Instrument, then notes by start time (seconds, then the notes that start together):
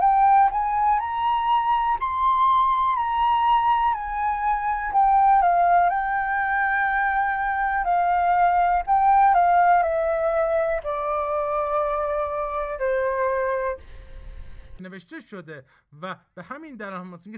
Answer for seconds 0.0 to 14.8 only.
flute
0.00 G5
0.51 G#5
0.99 A#5
1.99 C6
2.96 A#5
3.93 G#5
4.92 G5
5.41 F5
5.89 G5
7.84 F5
8.87 G5
9.34 F5
9.82 E5
10.83 D5
12.79 C5